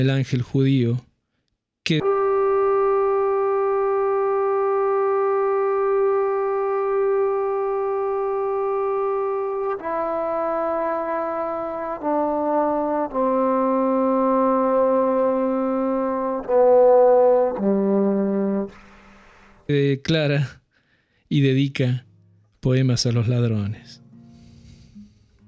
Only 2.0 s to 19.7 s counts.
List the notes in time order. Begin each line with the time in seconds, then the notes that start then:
2.00 G4
9.79 E4
12.01 D4
13.10 C4
16.43 B3
17.58 G3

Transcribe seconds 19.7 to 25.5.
declara y dedica poemas a los ladrones.